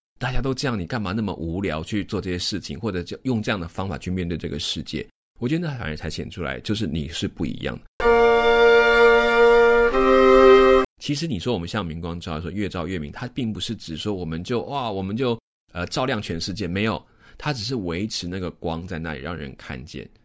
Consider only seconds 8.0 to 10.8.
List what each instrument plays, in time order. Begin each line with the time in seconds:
8.00 bassoon A#3, viola A#4 D5, oboe F5
9.91 bassoon C4, viola G4 C5, oboe D#5